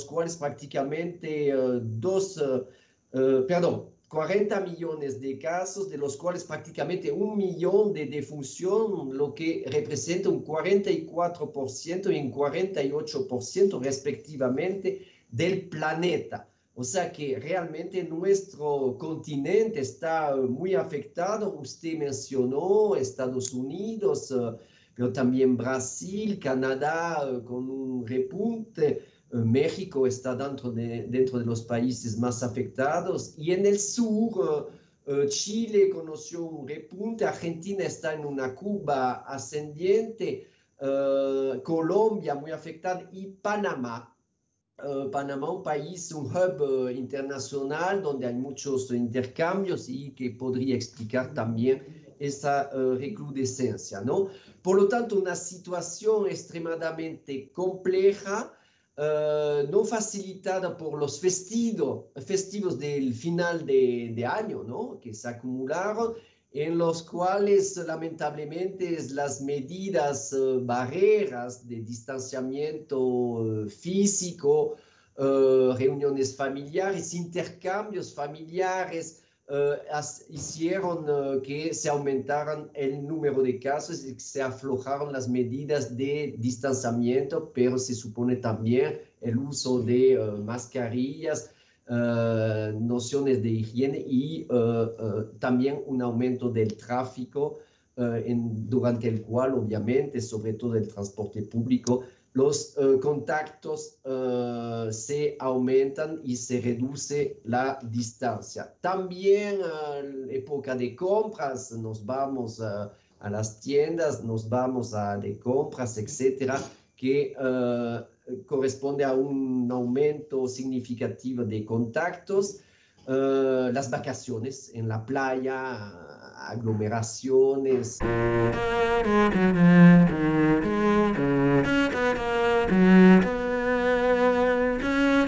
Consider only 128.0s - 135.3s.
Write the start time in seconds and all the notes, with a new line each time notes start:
128.02 A#2
128.53 A#3
129.04 G#3
129.34 F#3
129.54 F3
130.10 D#3
130.63 G#3
131.16 C#3
131.65 C#4
131.93 B3
132.15 A#3
132.70 F#3
133.22 B3
134.82 C#4